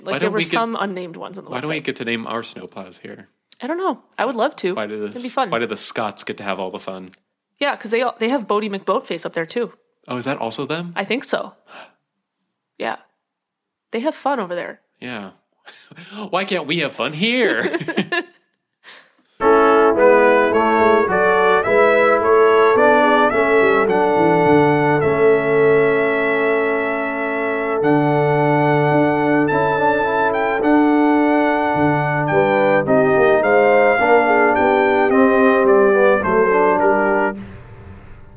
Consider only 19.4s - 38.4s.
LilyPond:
<<
  \new Staff \with { instrumentName = "trumpet" } { \time 4/4 \tempo 4 = 107 a'4 b'4 cis''4 d''4 | e''4 cis''4 d''4 e''4 | fis''2 e''2~ | e''2. fis''4~ |
fis''2 a''4. g''8 | fis''2. g''4 | dis''4 f''2 g''4 | dis''4 d''4 c''4 ais'4 | }
  \new Staff \with { instrumentName = "horn" } { \time 4/4 e'2. a'4 | b'4 a'4. gis'8 a'4~ | a'1~ | a'1~ |
a'1~ | a'2. b'4 | g'4 c''4 ais'8 gis'8 g'4~ | g'2 a'4 g'4 | }
  \new Staff \with { instrumentName = "trombone" } { \time 4/4 cis'4 b4 a4 fis'4 | e'2 d'4 cis'4 | d'2 cis'2~ | cis'2. d'4~ |
d'2 e'8 d'8 e'4 | d'1 | dis'2 d'2 | c'4. b8 a8 d'4. | }
  \new Staff \with { instrumentName = "tuba" } { \time 4/4 a4 gis4 a8 gis8 fis4 | gis4 a4 b4 a8 g8 | fis8 e8 d4 a2~ | a2. d4~ |
d4 d'4 cis'2 | d'2 d4 g4 | c'8 ais8 gis4 ais4 b4 | c'4 g4 fis4 g4 | }
>>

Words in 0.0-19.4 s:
Like there were we get- some unnamed ones on the Why website. don't we get to name our snowplows here? I don't know. I would love to. Why did this, It'd be fun. Why did the Scots get to have all the fun? yeah, because they all, they have Boaty McBoatface up there too. Oh, is that also them? I think so. Yeah, they have fun over there. Yeah. Why can't we have fun here?